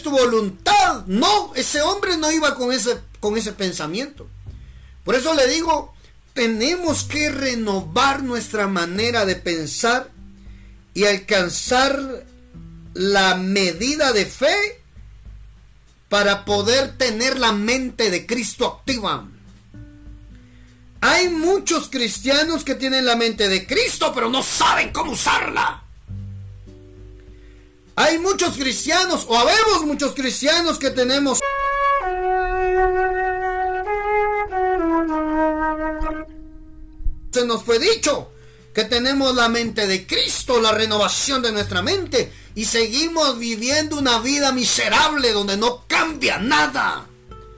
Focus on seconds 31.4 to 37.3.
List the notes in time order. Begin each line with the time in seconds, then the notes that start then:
31.40 C#5
32.00 F#4
33.85 G#4
34.49 F#4
34.78 E4
35.07 D#4